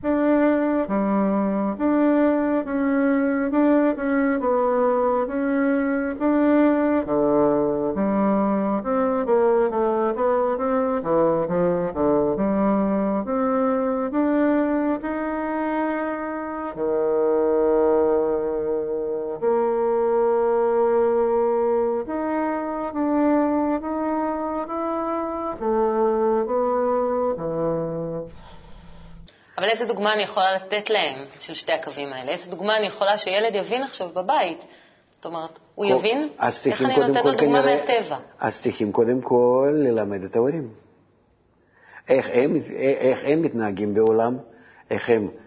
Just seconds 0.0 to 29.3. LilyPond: \new Staff \with { instrumentName = "bassoon" } { \time 4/4 \tempo 4 = 68 d'4 g4 d'4 cis'4 | d'8 cis'8 b4 cis'4 d'4 | d4 g4 c'8 ais8 a8 b8 | c'8 e8 f8 d8 g4 c'4 |
d'4 dis'2 dis4~ | dis2 ais2~ | ais4 dis'4 d'4 dis'4 | e'4 a4 b4 e4 | }